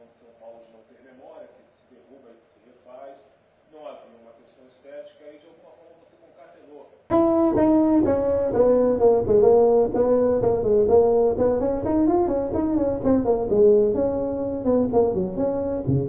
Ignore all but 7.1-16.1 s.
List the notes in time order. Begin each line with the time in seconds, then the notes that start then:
7.10 E4
7.56 D#4
8.05 C#4
8.53 B3
8.99 A#3
9.27 G#3
9.42 A#3
9.94 B3
10.42 A#3
10.63 G#3
10.88 A#3
11.38 B3
11.59 C#4
11.84 D#4
12.07 F4
12.27 C#4
12.54 D#4
12.76 C#4
13.04 C4
13.24 A#3
13.50 G#3
13.94 C#4
14.65 B3
14.92 A#3
15.14 F#3
15.37 C#4
15.87 C#3